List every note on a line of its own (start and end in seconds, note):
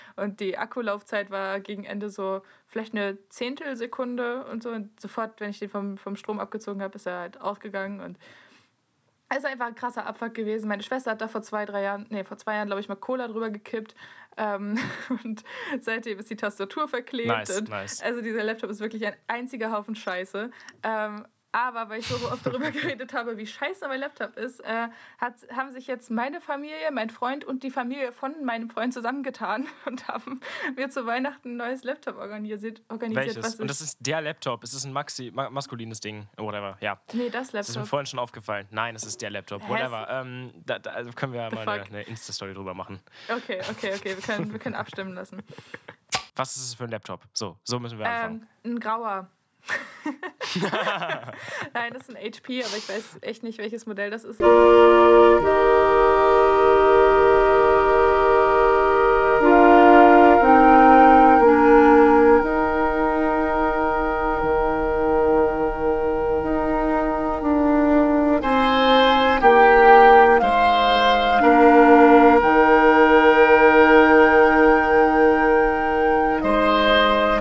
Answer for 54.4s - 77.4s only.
54.40 55.39 A#3
54.40 55.40 F4
54.40 68.41 A#4
54.40 55.41 D5
55.39 59.39 D#3
55.39 59.41 G4
55.39 59.43 D#5
59.39 60.39 D4
59.39 60.40 F4
59.39 60.43 F5
60.39 61.39 C4
60.39 61.40 D#4
60.39 61.42 G5
61.39 62.39 A#3
61.39 62.44 D4
61.39 62.40 G#5
62.40 64.42 D#4
62.40 71.39 D#4
62.40 68.40 G5
64.42 66.42 D#3
66.42 67.41 D#4
67.41 68.41 D4
68.40 69.41 C4
68.40 69.41 C5
68.40 69.40 G#5
69.40 70.41 A#3
69.40 70.41 G4
69.40 70.39 G5
70.39 71.41 G#3
70.39 71.42 C5
70.39 72.39 F5
71.39 72.42 A#3
71.39 72.39 D4
71.39 76.42 A#4
72.39 76.42 D#3
72.39 77.39 D#4
72.39 76.41 G5
76.41 77.41 G#3
76.41 77.41 C5
76.41 77.41 D#5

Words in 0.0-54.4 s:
Und die Akkulaufzeit war gegen Ende so vielleicht eine Zehntelsekunde und so. Und sofort, wenn ich den vom, vom Strom abgezogen habe, ist er halt ausgegangen. Und ist einfach ein krasser Abfuck gewesen. Meine Schwester hat da vor zwei, drei Jahren, nee, vor zwei Jahren, glaube ich, mal Cola drüber gekippt. Ähm, und seitdem ist die Tastatur verklebt. Nice, und nice. Also dieser Laptop ist wirklich ein einziger Haufen Scheiße. Ähm, aber weil ich so oft darüber geredet habe, wie scheiße mein Laptop ist, äh, hat, haben sich jetzt meine Familie, mein Freund und die Familie von meinem Freund zusammengetan und haben mir zu Weihnachten ein neues Laptop organisiert. organisiert Welches? was Und das ist der Laptop. Es ist ein Maxi, ma maskulines Ding. Whatever. Ja. nee, das Das ist mir Laptop. vorhin schon aufgefallen. Nein, es ist der Laptop. Whatever. Ähm, da, da also können wir mal eine, eine Insta-Story drüber machen. Okay, okay, okay. Wir können, wir können abstimmen lassen. Was ist es für ein Laptop? So, so müssen wir anfangen. Ähm, ein grauer. Nein, das ist ein HP, aber ich weiß echt nicht, welches Modell das ist.